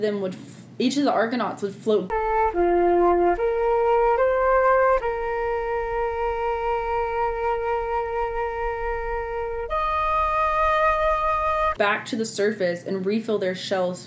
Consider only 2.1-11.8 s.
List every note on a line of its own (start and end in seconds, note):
2.10 2.51 A4
2.53 3.36 F4
3.37 4.17 A#4
4.17 4.99 C5
5.00 9.69 A#4
9.69 11.74 D#5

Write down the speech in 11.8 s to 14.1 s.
back to the surface and refill their shells